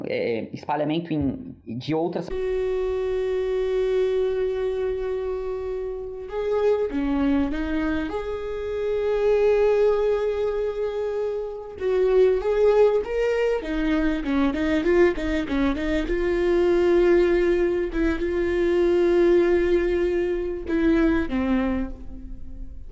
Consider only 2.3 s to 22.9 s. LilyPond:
\new Staff \with { instrumentName = "viola" } { \time 4/4 \tempo 4 = 98 fis'1~ | fis'2~ fis'8 gis'4 cis'8~ | cis'8 dis'4 gis'2~ gis'8~ | gis'2.~ gis'8 fis'8~ |
fis'8 gis'4 ais'4 dis'4 cis'8 | dis'8 f'8 dis'8 cis'8 dis'8 f'4.~ | f'4. e'8 f'2~ | f'2 e'4 c'4 | }